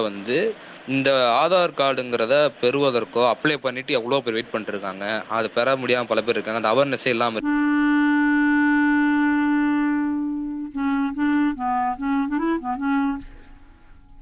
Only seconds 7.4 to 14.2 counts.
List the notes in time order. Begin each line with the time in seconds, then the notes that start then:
7.40 D4
10.72 C#4
11.14 D4
11.55 B3
11.97 C#4
12.28 D4
12.38 E4
12.59 B3
12.76 C#4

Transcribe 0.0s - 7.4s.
வந்து இந்த ஆதார் கார்டுங்கிறத பெறுவதற்கோ அப்ளை பண்ணிட்டு எவ்வளோ பேர் வெயிட் பண்ணிட்டு இருக்காங்க அதை பெற முடியாமல் பல பேர் இருக்காங்க. அந்த அவேர்னஸே இல்லாமல்